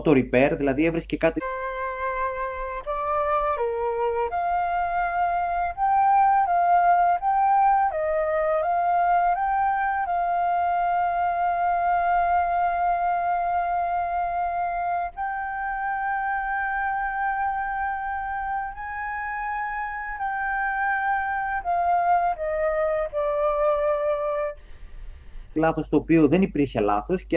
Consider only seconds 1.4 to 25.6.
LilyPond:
\new Staff \with { instrumentName = "flute" } { \time 4/4 \tempo 4 = 83 c''2 d''4 ais'4 | f''2 g''4 f''4 | g''4 dis''4 f''4 g''4 | f''1~ |
f''2. g''4~ | g''1 | gis''2 g''2 | f''4 dis''4 d''2 | }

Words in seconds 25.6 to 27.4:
λάθος το οποίο δεν υπήρχε λάθος και